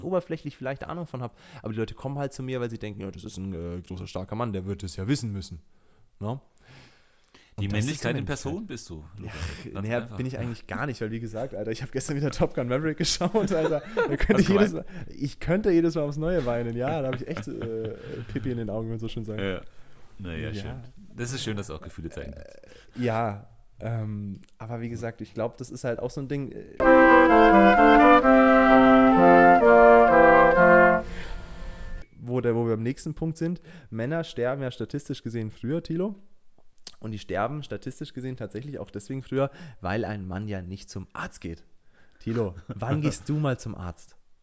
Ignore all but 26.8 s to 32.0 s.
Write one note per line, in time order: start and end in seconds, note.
26.80 27.07 C4
26.80 27.74 E4
26.80 27.29 G4
26.80 27.27 C5
27.07 27.28 B3
27.27 27.50 A3
27.27 27.52 C5
27.27 28.20 F5
27.50 27.74 G3
27.50 27.76 B4
27.74 27.99 A3
27.74 28.21 D4
27.74 27.98 C5
27.98 28.21 B3
27.98 28.21 D5
28.21 28.67 C4
28.21 29.62 C4
28.21 29.11 G4
28.21 29.14 E5
28.68 29.14 C3
29.11 29.59 F3
29.11 29.57 A4
29.19 29.60 F5
29.59 30.05 A#3
29.59 30.55 A#3
29.59 30.10 F4
29.59 30.06 D5
30.06 30.55 E3
30.06 30.55 G4
30.06 30.99 C5
30.55 31.02 F3
30.55 31.02 A3
30.55 31.01 F4